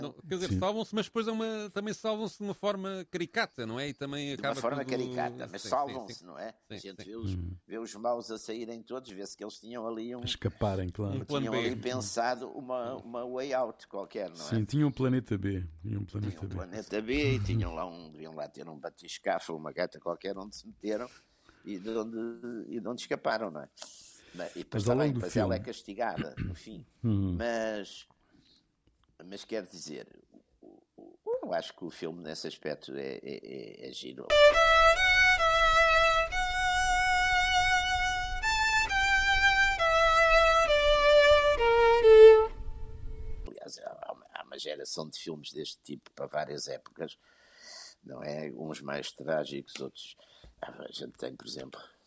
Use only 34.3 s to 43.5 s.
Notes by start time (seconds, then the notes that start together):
34.30 D5
34.54 E5
34.95 F#5
35.38 E5
36.31 F#5
38.42 A5
38.89 G5
39.78 E5
40.67 D5
41.57 A#4
42.02 A4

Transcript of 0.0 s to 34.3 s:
Não, quer dizer, salvam-se, mas depois é uma, também salvam-se de uma forma caricata, não é? E também de uma acaba forma tudo... caricata, mas salvam-se, não é? a Sim, gente sim. vê os, vê os maus a saírem todos, vê-se que eles tinham ali um, Escaparem, claro. Um tinham B. ali pensado uma, uma way out qualquer, não é? Sim, tinha um planeta B. Tinha um Tinham planeta um B. planeta B e tinham lá um, deviam lá ter um batiscafo, uma gata qualquer onde se meteram e de onde, e de onde escaparam, não é? Mas, e depois, Mas também, depois filme- Hum. ela é castigada, no fim. Mas, mas quer dizer, eu acho que o filme nesse aspecto é, é, é- é giro.